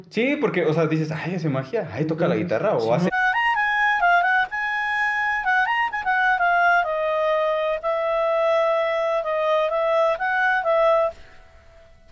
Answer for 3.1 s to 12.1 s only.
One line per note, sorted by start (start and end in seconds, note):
3.10 3.33 F#5
3.33 3.54 A#5
3.54 4.00 G#5
4.00 4.22 F5
4.22 4.45 F#5
4.50 5.44 G#5
5.44 5.65 F#5
5.65 5.89 A#5
5.91 6.03 G#5
6.04 6.38 F#5
6.38 6.83 F5
6.83 7.78 D#5
7.82 9.23 E5
9.23 9.69 D#5
9.69 10.17 E5
10.18 10.63 F#5
10.63 11.10 E5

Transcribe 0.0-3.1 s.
Sí, porque, o sea, dices, ay, hace magia, ay, toca la guitarra, o Sí, hace